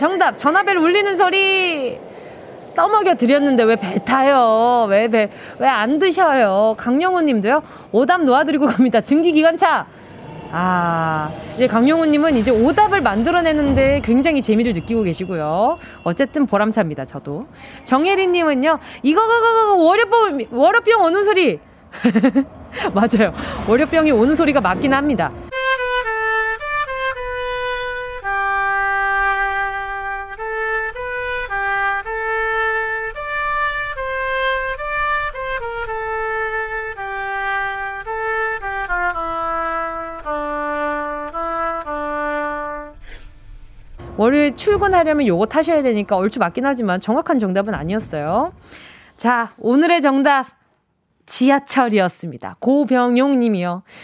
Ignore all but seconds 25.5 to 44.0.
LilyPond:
\new Staff \with { instrumentName = "oboe" } { \time 4/4 \tempo 4 = 110 c''8 b'8 a'4 d''8 c''8 b'4~ | b'4 g'2.~ | g'4 a'4 b'4 g'4 | a'2 d''4. c''8~ |
c''4 d''4 c''8 ais'8 a'4~ | a'4 g'2 a'4 | g'8 f'8 e'2 d'4~ | d'4 e'4 d'2 | }